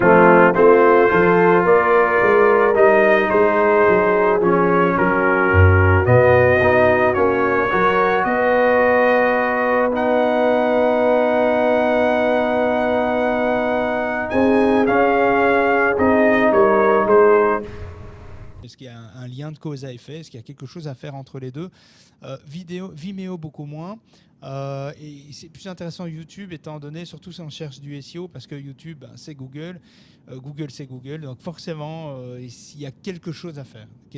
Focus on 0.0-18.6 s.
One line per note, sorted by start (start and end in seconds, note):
0.00 0.54 F3
0.00 0.54 A3
0.00 0.54 C4
0.00 0.54 F4
0.54 1.11 A3
0.54 1.08 C4
0.54 1.10 F4
0.54 1.65 C5
1.08 1.64 F3
1.08 2.73 F4
1.08 1.63 A4
1.63 2.19 A#3
1.63 3.28 A#4
1.63 2.75 D5
2.22 2.75 G#3
2.75 3.30 G3
2.75 4.40 D#4
2.75 3.29 D#5
3.29 3.87 G#3
3.29 4.95 G#4
3.29 4.40 C5
3.89 4.40 F#3
4.40 4.95 F3
4.40 6.04 C#4
4.40 4.97 C#5
4.97 5.51 F#3
4.97 7.69 F#4
4.97 6.05 A#4
5.51 6.06 F#2
6.04 6.60 B2
6.04 6.59 B3
6.04 7.14 D#5
6.60 7.15 B3
6.60 7.14 D#4
7.14 7.71 A#3
7.14 7.69 C#4
7.14 8.24 C#5
7.69 8.24 F#3
7.69 9.91 F#4
7.69 8.24 A#4
8.24 14.30 B3
8.24 14.31 B4
8.24 9.89 D#5
9.91 14.86 D#4
9.91 14.30 F#5
14.30 14.87 C4
14.30 16.51 G#4
14.30 14.85 G#5
14.86 15.96 C#4
14.86 15.97 C#4
14.86 15.96 F5
15.97 16.51 C4
15.97 17.62 D#4
15.97 16.52 D#5
16.51 17.06 G3
16.51 17.05 A#4
16.51 17.07 C#5
17.05 17.61 G#3
17.05 17.60 G#4
17.05 17.63 C5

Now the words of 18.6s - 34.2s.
Est-ce qu'il y a un, lien de cause à effet? Est-ce qu'il y a quelque chose à faire entre les deux? Euh, Vimeo beaucoup moins. Euh, et c'est plus intéressant YouTube étant donné, surtout si on cherche du SEO, parce que YouTube, ben, c'est Google, euh, Google, c'est Google, donc forcément, euh, il y a quelque chose à faire qui